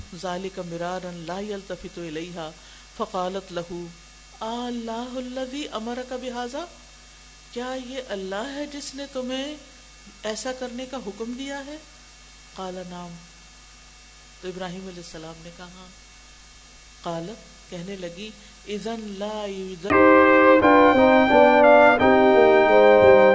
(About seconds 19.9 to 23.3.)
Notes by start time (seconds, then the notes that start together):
19.90 D#4 G4 C5
20.61 D4 F4 B4 G5
20.92 C4 D#4 C5
21.29 B3 D4 D5
21.63 F5
21.99 C4 D#4 G4 G5
22.34 A#3
22.66 G#3 C5
23.01 G3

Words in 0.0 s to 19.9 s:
ذالک مرارن لا يلتفت الیہا۔ فقالت لہو اللہ الذی امرک بہذا، کیا یہ اللہ ہے جس نے تمہیں ایسا کرنے کا حکم دیا ہے؟ قال نام تو ابراہیم علیہ السلام نے کہا قالت کہنے لگی، اذن لا